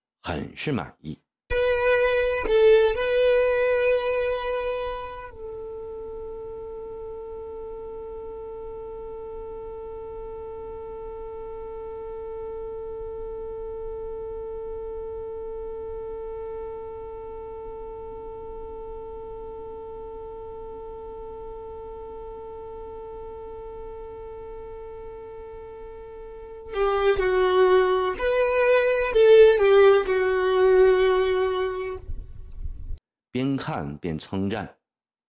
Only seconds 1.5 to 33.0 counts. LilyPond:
\new Staff \with { instrumentName = "violin" } { \time 4/4 \tempo 4 = 63 b'4 a'8 b'2~ b'8 | a'1~ | a'1~ | a'1~ |
a'1~ | a'1~ | a'2~ a'8 g'8 fis'4 | b'4 a'8 g'8 fis'2 | }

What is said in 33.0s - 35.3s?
边看边称赞，